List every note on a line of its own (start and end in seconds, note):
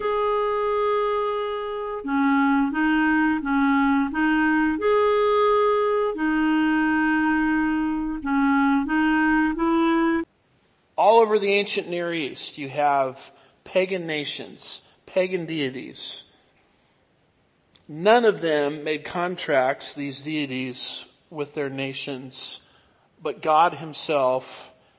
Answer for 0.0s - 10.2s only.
0.00 2.04 G#4
2.04 2.71 C#4
2.71 3.39 D#4
3.42 4.10 C#4
4.11 4.78 D#4
4.78 6.14 G#4
6.14 8.19 D#4
8.22 8.85 C#4
8.85 9.54 D#4
9.55 10.23 E4